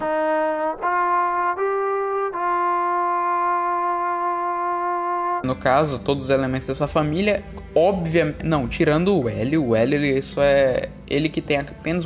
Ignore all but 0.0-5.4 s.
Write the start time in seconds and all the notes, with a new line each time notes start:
0.00 D#4
0.82 F4
1.56 G4
2.32 F4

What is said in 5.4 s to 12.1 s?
no caso, todos os elementos dessa família, obviamente, não, tirando o hélio, o hélio isso é ele que tem apenas